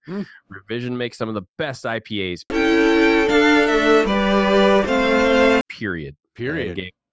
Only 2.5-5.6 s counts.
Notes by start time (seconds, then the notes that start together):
2.50 C#4 E4 A4 G5
3.25 D4 F5
3.66 A3 E5
4.04 G3 G4 B4 D5
4.85 A3 C4 C5 F5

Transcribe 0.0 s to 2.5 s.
Mm. Revision makes some of the best IPAs.